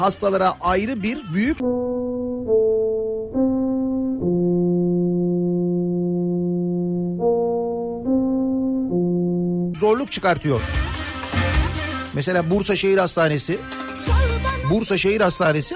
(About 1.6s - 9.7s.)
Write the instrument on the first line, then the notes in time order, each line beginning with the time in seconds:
tuba
1.60 B3
2.46 A3
3.33 C4
4.21 F3
7.18 A#3
8.05 C4
8.89 F3